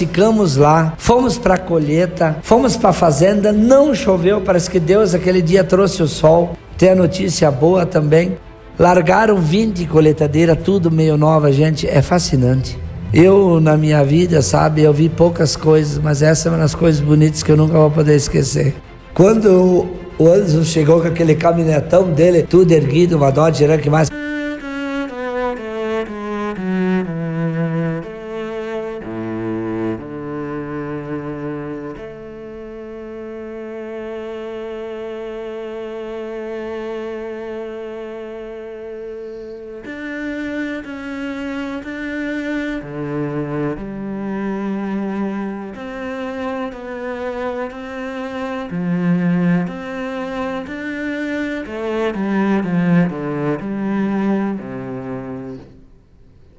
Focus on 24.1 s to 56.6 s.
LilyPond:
\new Staff \with { instrumentName = "cello" } { \time 4/4 \tempo 4 = 61 d'8 cis'8 b8 a8 gis8 fis8 e4 | a4 a,4 d2 | a1~ | a1 |
d'4 cis'4 d'4 d4 | g2 c'4 b4 | c'4 f4 c'4 d'4 | a8 g8 f8 d8 g4 c4 | }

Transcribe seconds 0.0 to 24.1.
ficamos lá, fomos para a colheita, fomos para a fazenda, não choveu, parece que Deus aquele dia trouxe o sol. Tem a notícia boa também. Largaram 20 coletadeiras, tudo meio nova, gente, é fascinante. Eu, na minha vida, sabe, eu vi poucas coisas, mas essa é uma das coisas bonitas que eu nunca vou poder esquecer. Quando o Anderson chegou com aquele caminhonetão dele, tudo erguido, uma Dodge Ram que mais